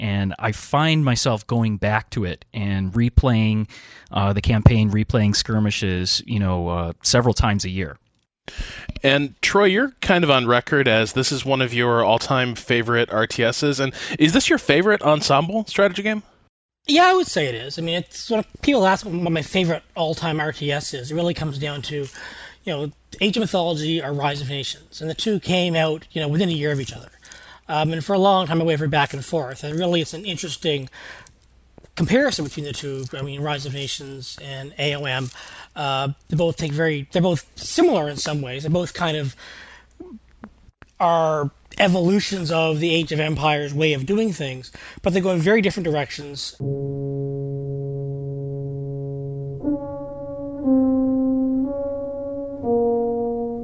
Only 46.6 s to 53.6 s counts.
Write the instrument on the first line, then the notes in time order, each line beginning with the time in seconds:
tuba
46.60 C#3
49.63 C#4
50.63 C4
51.62 C#4
52.63 A#3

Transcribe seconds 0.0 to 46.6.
And I find myself going back to it and replaying uh, the campaign, replaying skirmishes, you know, uh, several times a year. And Troy, you're kind of on record as this is one of your all-time favorite RTSs. And is this your favorite ensemble strategy game? Yeah, I would say it is. I mean, it's when people ask what my favorite all-time RTS is. It really comes down to, you know, Age of Mythology or Rise of Nations, and the two came out, you know, within a year of each other. Um, and for a long time, I wavered back and forth. And really, it's an interesting comparison between the two. I mean, Rise of Nations and AOM. Uh, they both take very. They're both similar in some ways. They both kind of are evolutions of the Age of Empires way of doing things, but they go in very different directions.